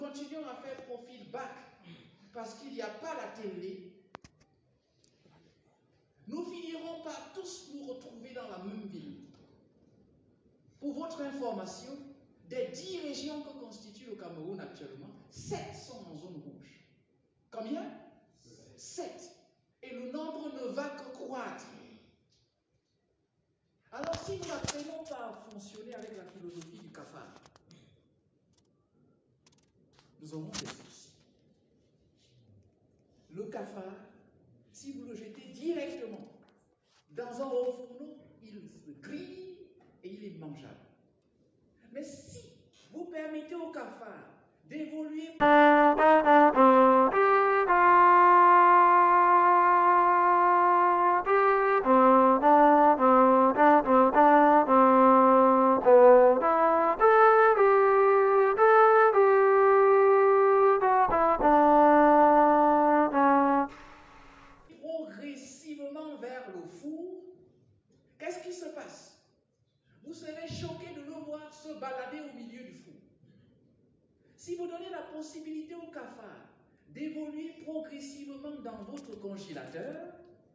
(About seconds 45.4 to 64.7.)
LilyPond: \new Staff \with { instrumentName = "trombone" } { \time 4/4 \tempo 4 = 105 d'4 dis'8 d'8 c'4 g'4 | f'1~ | f'2~ f'16 g'4 c'8.~ | c'16 d'4 c'4 d'8 c'8 d'8.~ |
d'16 c'2 b4 e'8.~ | e'16 a'4 g'4.~ g'16 a'4 | g'2. fis'8 e'8 | d'2. cis'4 | }